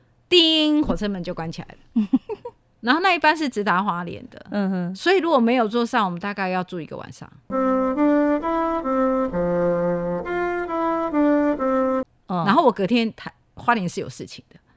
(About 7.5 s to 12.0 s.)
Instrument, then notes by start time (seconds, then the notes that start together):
bassoon
7.50 C4
7.95 D4
8.41 E4
8.83 C4
9.32 F3
10.24 F4
10.67 E4
11.11 D4
11.58 C4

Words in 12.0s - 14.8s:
哦，然后我隔天台花莲是有事情的，